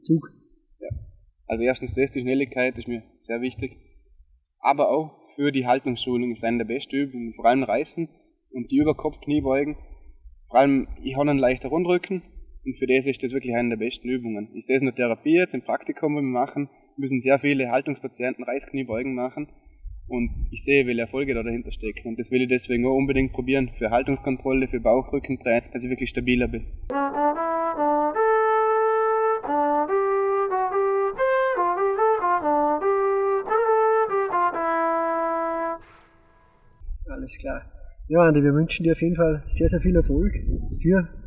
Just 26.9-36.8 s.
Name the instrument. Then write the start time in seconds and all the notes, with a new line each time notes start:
trombone
26.90 C#4
27.14 D4
27.35 E4
27.76 D4
28.14 A4
29.47 D4
29.88 G4
30.50 F#4
30.71 G4
31.18 C5
31.56 F4
31.76 G4
31.97 A4
32.20 F4
32.41 D4
32.81 G4
33.49 A4
33.56 A#4
33.66 A4
34.09 G4
34.32 F4
34.53 E4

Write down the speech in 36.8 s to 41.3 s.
Alles klar. Ja, Andi, wir wünschen dir auf jeden Fall sehr, sehr viel Erfolg für